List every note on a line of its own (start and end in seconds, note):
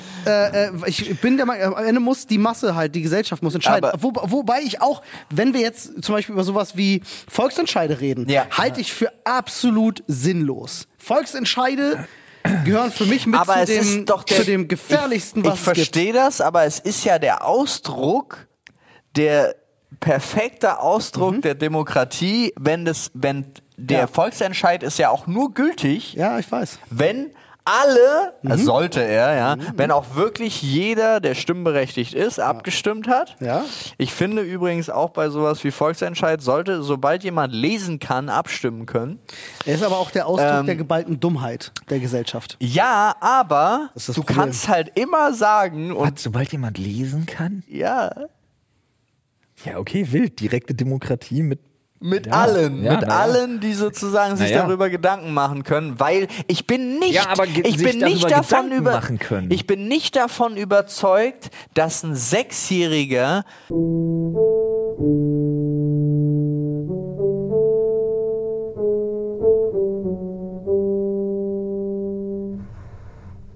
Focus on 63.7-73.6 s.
63.70 64.33 E3
64.33 64.97 A3
64.99 66.87 D3
66.87 67.17 F#3
67.17 67.49 G3
67.49 68.75 A3
68.76 69.39 G#3
69.40 69.72 A3
69.73 70.02 G3
70.02 70.65 F#3
70.65 72.54 G3